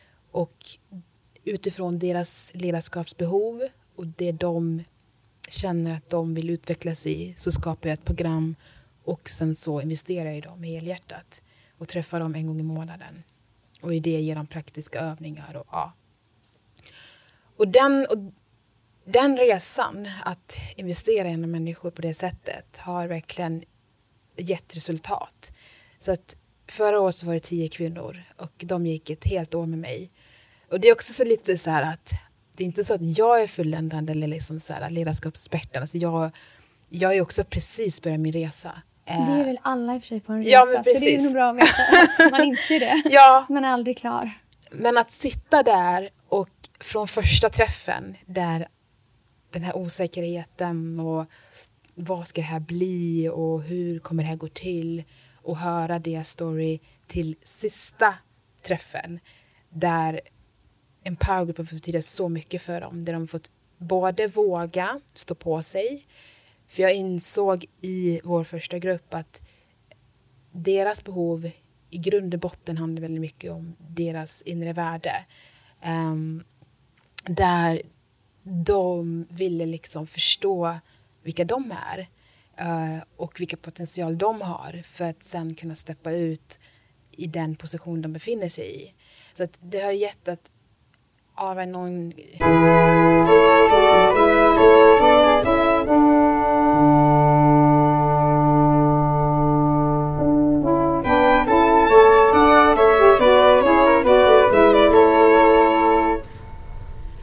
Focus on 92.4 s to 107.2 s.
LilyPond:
<<
  \new Staff \with { instrumentName = "violin" } { \time 4/4 \tempo 4 = 139 b'2 cis''4 d''4 | e''4 cis''4 d''4 e''4 | fis''1~ | fis''1~ |
fis''1 | g''4 a''2 fis''4 | e''4 d''4 cis''4 d''4 | e''8 d''8 cis''2. | }
  \new Staff \with { instrumentName = "flute" } { \time 4/4 gis'2 a'2 | b'4 a'4. gis'8 a'4~ | a'1~ | a'1~ |
a'1 | b'4 a'4 cis''4 d''4 | cis''4 b'4 gis'8 ais'8 b'4~ | b'4 a'2. | }
  \new Staff \with { instrumentName = "saxophone" } { \time 4/4 e'2. fis'4 | e'2 d'4 e'4 | d'1~ | d'1~ |
d'2. e'4 | d'4 e'4 a'2~ | a'8 g'8 fis'4 e'4 fis'4 | e'1 | }
  \new Staff \with { instrumentName = "tuba" } { \time 4/4 e2 a4 gis8 fis8 | gis4 a4 b4 cis'4 | d'2 d2~ | d1~ |
d2 d'4 cis'4 | b4 cis'4 a4 d'4 | a4 b4 cis'4 b8 a8 | gis4 a2. | }
>>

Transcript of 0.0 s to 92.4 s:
och utifrån deras ledarskapsbehov och det de känner att de vill utvecklas i så skapar jag ett program och sen så investerar jag i dem helhjärtat och träffar dem en gång i månaden. Och i det ger dem praktiska övningar och ja. Och den, och den resan, att investera i människor på det sättet, har verkligen gett resultat. Så att förra året så var det tio kvinnor och de gick ett helt år med mig. Och det är också så lite så här att det är inte så att jag är fulländad eller liksom så här ledarskapsexperten. Alltså jag, jag är också precis börjat min resa. Det är Eh, väl alla i och för sig på en resa, Ja, men så det är precis. nog bra att veta att man inser det. Ja, Man är aldrig klar. Men att sitta där och från första träffen där den här osäkerheten och vad ska det här bli och hur kommer det här gå till och höra deras story till sista träffen där Empower Group har betyda så mycket för dem. Där de fått både våga stå på sig. För jag insåg i vår första grupp att deras behov i grund och botten handlar väldigt mycket om deras inre värde. Um, där de ville liksom förstå vilka de är Eh, och vilken potential de har för att sen kunna steppa ut i den position de befinner sig i. Så att det har gett att ja, det var någon